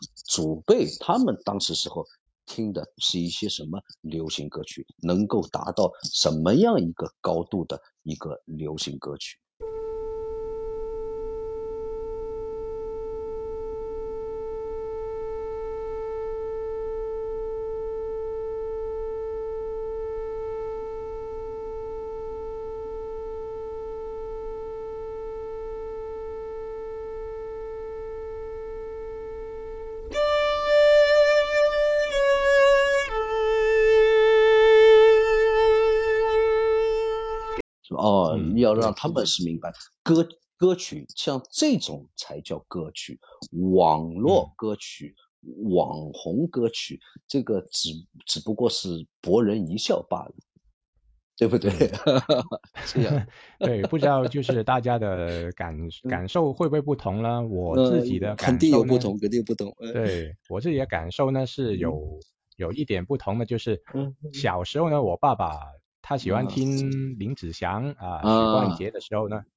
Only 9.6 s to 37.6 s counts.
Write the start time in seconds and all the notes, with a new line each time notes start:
9.60 A4
30.13 D5
32.10 C#5
33.08 A4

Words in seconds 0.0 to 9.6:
祖辈他们当时时候听的是一些什么流行歌曲，能够达到什么样一个高度的一个流行歌曲，